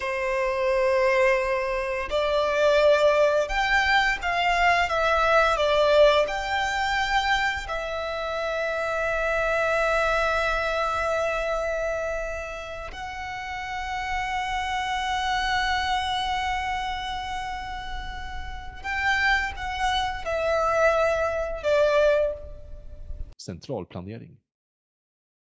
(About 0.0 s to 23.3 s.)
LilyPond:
\new Staff \with { instrumentName = "violin" } { \time 4/4 \tempo 4 = 86 c''2. d''4~ | d''4 g''4 f''4 e''4 | d''4 g''2 e''4~ | e''1~ |
e''2~ e''8 fis''4.~ | fis''1~ | fis''2. g''4 | fis''4 e''2 d''4 | }